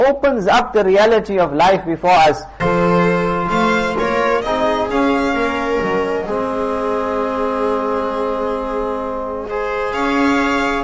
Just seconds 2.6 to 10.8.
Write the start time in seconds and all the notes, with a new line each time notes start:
2.60 F3 F4 A4 C5
3.49 A3 C5 F5
3.96 A#3 A#4 C#5
4.41 C4 D#4 G#4 D#5
4.89 C#4 F5
5.34 A#3 A#4
5.81 F#3 D#5
6.26 G#3 C4 G#4
9.49 G#4 C5
9.92 C#4 C#5 F5